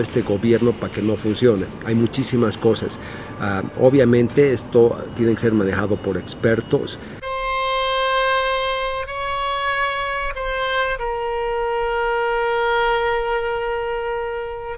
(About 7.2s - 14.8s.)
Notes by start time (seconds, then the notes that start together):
7.21 C5
9.06 C#5
10.35 C5
10.99 A#4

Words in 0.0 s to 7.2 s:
este gobierno para que no funcione. Hay muchísimas cosas. Ah, obviamente esto tiene que ser manejado por expertos,